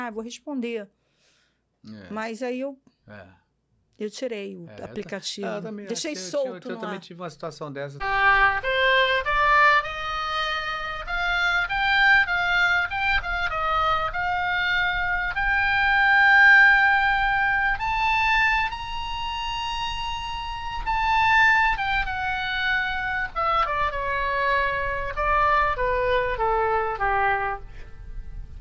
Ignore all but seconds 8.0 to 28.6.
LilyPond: \new Staff \with { instrumentName = "oboe" } { \time 4/4 \tempo 4 = 98 g'4 c''4 d''4 dis''4~ | dis''4 f''4 g''4 f''4 | g''8 f''8 dis''4 f''2 | g''1 |
a''4. ais''2~ ais''8~ | ais''4 a''4. g''8 fis''4~ | fis''4 e''8 d''8 cis''2 | d''4 b'4 a'4 g'4 | }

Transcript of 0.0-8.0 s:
ah, vou responder. É, Mas aí eu, é. Eu tirei o É, eu aplicativo. Ah, eu também Deixei eu- eu, solto Eu, no também tive uma situação dessa